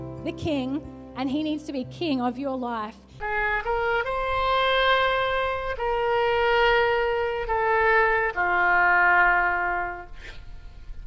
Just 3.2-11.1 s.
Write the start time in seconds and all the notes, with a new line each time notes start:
3.20 G#4
3.65 A#4
4.04 C5
5.78 A#4
7.47 A4
8.35 F4